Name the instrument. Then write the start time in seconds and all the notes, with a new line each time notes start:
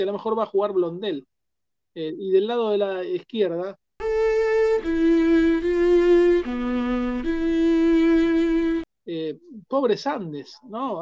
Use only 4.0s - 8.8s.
viola
4.00 A4
4.83 E4
5.62 F4
6.44 B3
7.24 E4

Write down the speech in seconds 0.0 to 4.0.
Y a lo mejor va a jugar Blondel. Eh, y del lado de la izquierda,